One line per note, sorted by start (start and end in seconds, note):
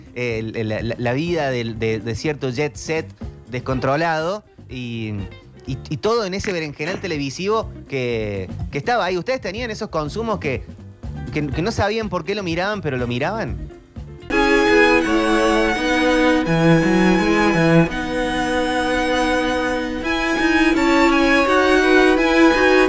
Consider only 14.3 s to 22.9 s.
14.30 14.66 C#4
14.30 15.73 E4
14.30 15.01 G#4
14.30 15.01 G#5
14.68 15.04 B3
15.01 15.75 A3
15.01 15.75 C#5
15.01 16.44 F#5
15.75 16.46 B3
15.75 16.45 D#4
15.75 20.74 B4
16.45 16.82 E3
16.45 17.88 E4
16.45 17.88 G#5
16.84 17.19 F#3
17.19 17.54 G#3
17.54 17.87 E3
17.87 20.01 B3
17.87 20.03 D#4
17.87 20.04 F#5
20.01 20.37 E4
20.01 21.46 E4
20.01 20.75 G#5
20.39 20.74 D#4
20.74 21.45 C#4
20.74 21.81 C#5
20.74 21.11 A5
21.12 21.47 G#5
21.46 22.17 D#4
21.46 22.17 F#4
21.46 22.17 F#5
21.82 22.89 B4
22.17 22.52 E4
22.17 22.88 G#5
22.54 22.89 D#4
22.54 22.89 F#4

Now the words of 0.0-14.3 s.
eh, la, vida de, de cierto jet set descontrolado. Y, y- y todo en ese berenjenal televisivo que, que estaba ahí. ¿Ustedes tenían esos consumos que, que, que no sabían por qué lo miraban, pero lo miraban?